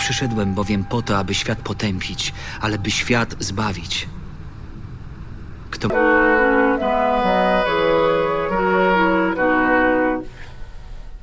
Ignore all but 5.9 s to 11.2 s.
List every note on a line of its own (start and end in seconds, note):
5.90 6.76 A3
5.90 6.36 D#4
5.90 6.78 F#4
5.90 6.77 B4
6.37 6.77 C#4
6.77 7.22 G#3
6.77 7.63 B3
6.77 8.49 B4
6.77 7.20 E5
7.22 7.65 F#3
7.22 7.65 D#5
7.65 8.49 E3
7.65 8.51 G#4
7.65 9.34 C#5
8.49 9.34 F#3
8.49 8.94 F#4
8.49 9.35 A#4
8.94 9.36 E4
9.34 10.22 B2
9.34 10.22 D#4
9.34 10.22 F#4
9.34 10.19 B4